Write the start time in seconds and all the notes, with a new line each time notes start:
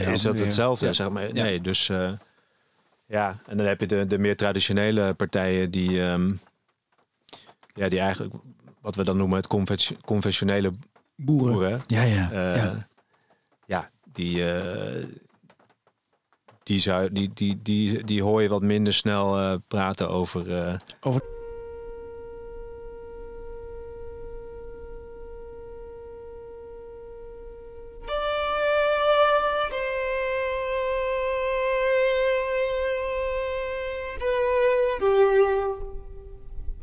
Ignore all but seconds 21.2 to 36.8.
21.20 A#4
28.08 D5
29.71 C5
34.20 B4
34.99 G4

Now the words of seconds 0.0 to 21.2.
is dat hetzelfde? Ja. Zeg maar. Nee, dus ja, en dan heb je de, de meer traditionele partijen die, um, ja, die eigenlijk wat we dan noemen het convention, conventionele Boeren. boeren. Ja, ja. Uh, ja. ja, die, uh, die, zou, die, die, die, die hoor je wat minder snel uh, praten over, Over